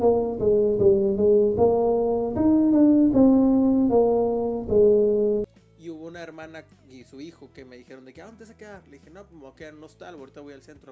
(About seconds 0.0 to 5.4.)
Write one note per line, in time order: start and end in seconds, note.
0.00 0.39 A#3
0.39 0.78 G#3
0.79 1.17 G3
1.17 1.55 G#3
1.57 2.35 A#3
2.36 2.72 D#4
2.72 3.11 D4
3.13 3.89 C4
3.89 4.67 A#3
4.68 5.44 G#3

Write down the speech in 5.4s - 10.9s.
Y hubo una hermana y su hijo que me dijeron de que, ¿a dónde te vas a quedar? Le dije, no, pues me voy a quedar en un hostal, ahorita voy al centro